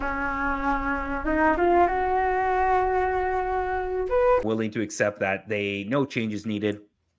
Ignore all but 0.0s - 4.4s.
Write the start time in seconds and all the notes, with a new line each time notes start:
0.00 C#4
1.25 D#4
1.57 F4
1.87 F#4
4.09 B4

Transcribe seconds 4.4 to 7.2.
willing to accept that they no changes needed.